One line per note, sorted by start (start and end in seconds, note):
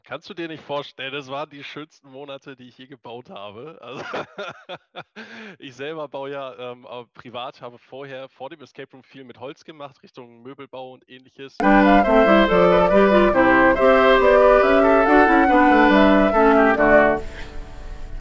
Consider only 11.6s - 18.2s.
11.60 12.05 G3
11.60 12.03 D4
11.60 12.03 B4
11.60 11.83 G5
11.84 12.03 F5
12.03 12.25 A3
12.03 12.25 C4
12.03 12.67 C5
12.03 12.46 E5
12.25 12.46 G3
12.25 12.46 E4
12.46 12.91 F3
12.46 12.89 A4
12.46 13.34 D5
12.71 12.79 B4
12.79 12.89 A4
12.89 13.32 G3
12.89 13.11 G4
12.89 13.32 B4
13.11 13.32 F4
13.32 13.75 C3
13.32 13.75 E4
13.32 13.74 G4
13.32 13.75 C5
13.74 14.19 C4
13.74 15.06 G4
13.74 14.39 C5
13.74 14.18 E5
14.19 14.62 B3
14.19 14.62 D5
14.40 14.82 B4
14.62 15.05 C#4
14.62 15.05 E5
14.82 15.47 A4
15.05 15.27 D4
15.05 15.25 F#4
15.05 15.90 F#5
15.25 15.49 C#4
15.25 15.46 E4
15.47 15.69 B3
15.47 16.32 D4
15.47 16.32 B4
15.69 15.88 A3
15.88 16.31 G3
15.88 16.75 E5
16.32 16.76 A3
16.32 16.75 C#4
16.32 16.54 A4
16.56 16.77 G4
16.75 17.19 D3
16.75 17.18 A3
16.75 17.20 F#4
16.75 17.18 D5